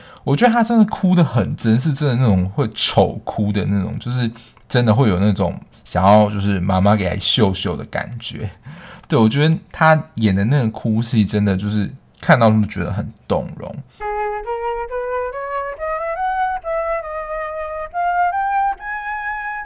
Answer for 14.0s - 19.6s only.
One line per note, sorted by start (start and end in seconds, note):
14.00 14.43 G#4
14.45 14.88 A#4
14.89 15.32 B4
15.32 15.75 C#5
15.77 15.99 D#5
15.99 16.15 E5
16.15 16.59 F#5
16.63 17.01 E5
17.01 17.88 D#5
17.92 18.31 F5
18.31 18.75 G5
18.79 19.65 G#5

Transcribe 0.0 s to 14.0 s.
我觉得他真的哭得很真，是真的那种会丑哭的那种，就是真的会有那种想要就是妈妈给他秀秀的感觉。对，我觉得他演的那个哭戏，真的就是看到都觉得很动容。